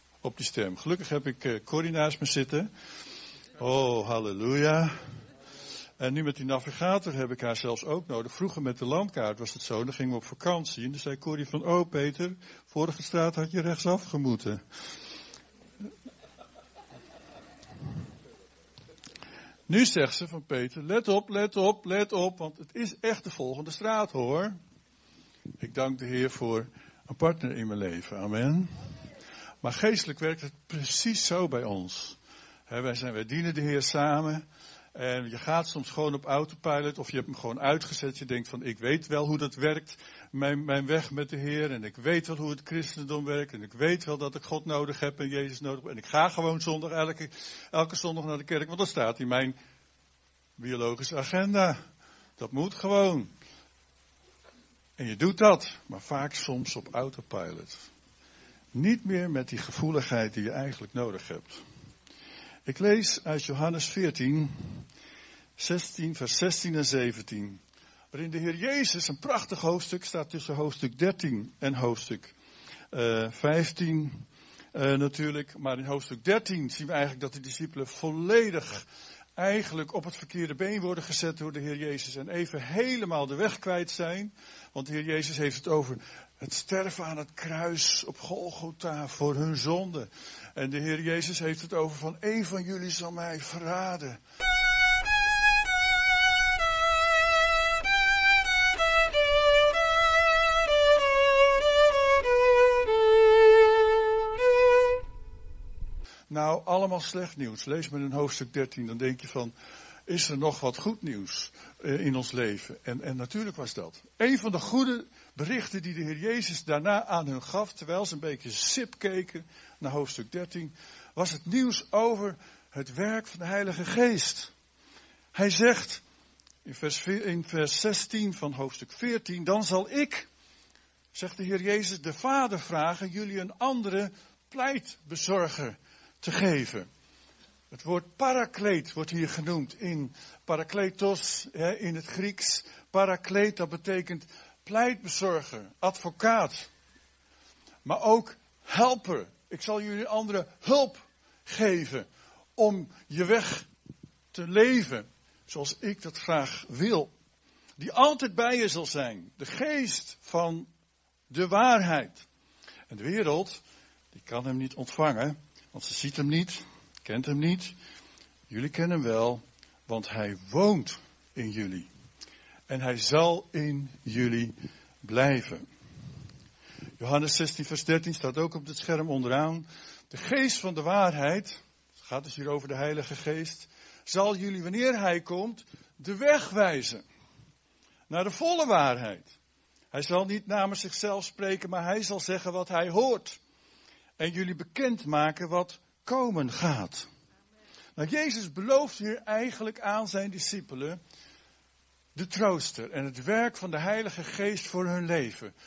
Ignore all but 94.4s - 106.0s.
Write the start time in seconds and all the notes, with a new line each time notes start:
94.40 F#5
95.05 G#5
95.64 F#5
96.58 E5
97.83 G5
98.44 F#5
98.78 E5
99.13 D5
99.73 E5
100.67 D5
100.98 C#5
101.60 D5
101.91 C#5
102.23 B4
102.85 A4
104.37 B4